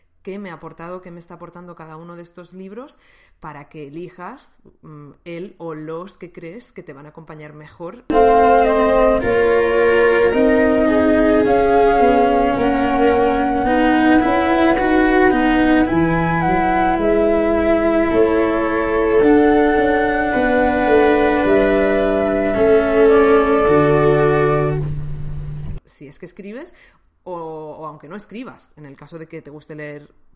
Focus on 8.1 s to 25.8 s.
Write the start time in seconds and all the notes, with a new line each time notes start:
8.10 A3 C4 C5 F5
8.64 D#5
9.21 A#3 F4 A#4 C#5
10.32 C4 D#4 D#5
10.86 G#4
11.44 C#4 F5
11.99 B3
12.55 A#3 A#4 F#5
13.64 B3 D#4 B4
14.20 C#4 E4
14.78 D#4 F#4
15.30 B3 D#4
15.85 E4 G#5
15.91 E3
16.41 F#3 F#5
16.97 G#3 E5
18.09 A3 A4 C#5
19.20 D4 F#5
19.76 C#4
20.32 B3 B4
20.86 A3
21.45 G3 E5
22.54 A3 C#4 A4
23.08 D5
23.67 D3 F#4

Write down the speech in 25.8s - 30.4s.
si es que escribes o aunque no escribas, en el caso de que te guste leer